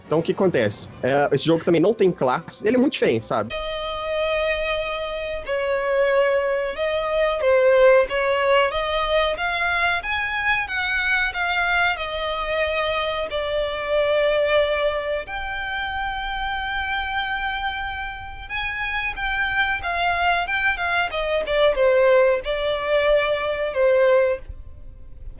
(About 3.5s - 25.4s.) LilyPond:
\new Staff \with { instrumentName = "violin" } { \time 4/4 \tempo 4 = 92 dis''2. cis''4~ | cis''4 dis''4 c''4 cis''4 | dis''4 f''4 gis''4 fis''4 | f''4 dis''2 d''4~ |
d''2 g''2~ | g''2. gis''4 | g''4 f''4 g''8 f''8 dis''8 d''8 | c''4 d''2 c''4 | }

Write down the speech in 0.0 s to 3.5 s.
Então o que acontece? É, esse jogo também não tem classes. Ele é muito diferente, sabe?